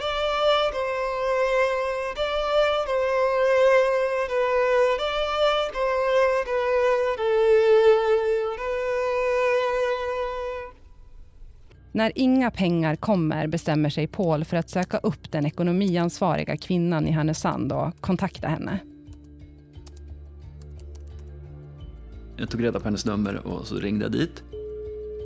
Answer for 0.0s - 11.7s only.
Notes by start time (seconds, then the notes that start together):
0.00 D5
0.72 C5
2.16 D5
2.86 C5
4.28 B4
4.98 D5
5.73 C5
6.46 B4
7.17 A4
8.57 B4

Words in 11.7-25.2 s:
När inga pengar kommer bestämmer sig Paul för att söka upp den ekonomiansvariga kvinnan i Härnösand och kontakta henne. Jag tog reda på hennes nummer och så ringde jag dit.